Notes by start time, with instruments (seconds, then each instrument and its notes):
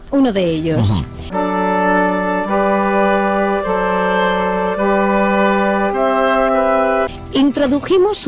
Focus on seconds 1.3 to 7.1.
1.30 bassoon F#3, saxophone D4, oboe A4, clarinet D5
2.44 bassoon G3, saxophone G4, oboe B4
3.63 bassoon F#3, saxophone A4, oboe C5
4.76 bassoon G3, saxophone G4, oboe B4
5.91 bassoon C4, oboe C5, clarinet E5
6.53 oboe B4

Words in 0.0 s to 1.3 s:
uno de ellos.